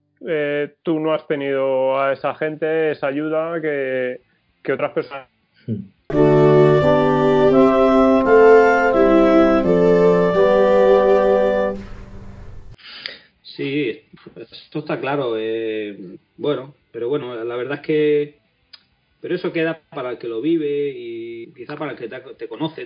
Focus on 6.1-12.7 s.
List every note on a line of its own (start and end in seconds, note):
6.10 6.81 D3
6.10 6.81 A3
6.10 6.81 F#4
6.10 7.52 D5
6.81 7.50 B3
6.81 7.51 D4
6.81 8.22 G4
7.50 8.20 C4
7.50 10.33 C4
7.50 8.22 E5
8.24 8.94 A3
8.24 8.93 A4
8.24 8.92 F5
8.92 9.63 G3
8.92 9.64 E4
8.92 9.62 E5
9.63 10.33 F3
9.63 10.33 A4
9.63 11.75 D5
10.33 11.74 G3
10.33 11.75 B3
10.33 11.75 G4